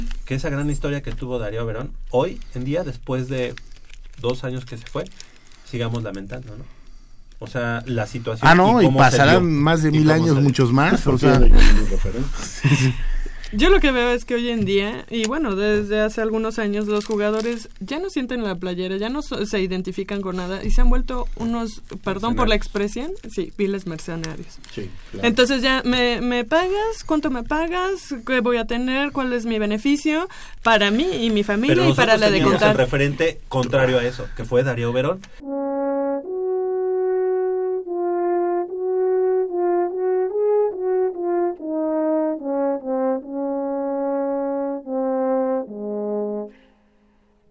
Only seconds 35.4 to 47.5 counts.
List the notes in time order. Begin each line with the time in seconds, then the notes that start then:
35.40 C#4
36.24 F#4
37.85 F4
38.68 F#4
39.48 F4
39.89 F#4
40.30 G#4
40.72 F#4
41.13 F4
41.59 D#4
42.38 C#4
42.80 C4
43.22 C#4
44.84 C4
45.67 G#3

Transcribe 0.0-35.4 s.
que esa gran historia que tuvo Darío Verón, hoy en día, después de dos años que se fue, sigamos lamentando, ¿no? O sea, la situación. Ah, no, y, cómo se pasarán dio, más de y mil años, muchos más. O sea, Yo lo que veo es que hoy en día, y bueno, desde hace algunos años, los jugadores ya no sienten la playera, ya no so- se identifican con nada y se han vuelto unos, perdón por la expresión, sí, viles mercenarios. Sí, claro. Entonces ya, ¿me, ¿me pagas? ¿Cuánto me pagas? ¿Qué voy a tener? ¿Cuál es mi beneficio? Para mí y mi familia Pero y para la de teníamos el contar. referente contrario a eso, que fue Darío Verón,